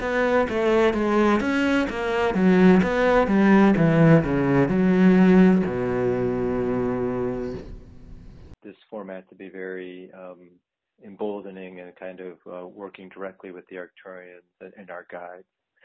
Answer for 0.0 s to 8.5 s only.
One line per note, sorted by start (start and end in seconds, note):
0.00 0.47 B3
0.49 0.93 A3
0.93 1.40 G#3
1.40 1.87 C#4
1.89 2.34 A#3
2.34 2.81 F#3
2.82 3.27 B3
3.27 3.74 G3
3.77 4.24 E3
4.24 4.68 C#3
4.68 5.62 F#3
5.66 7.53 B2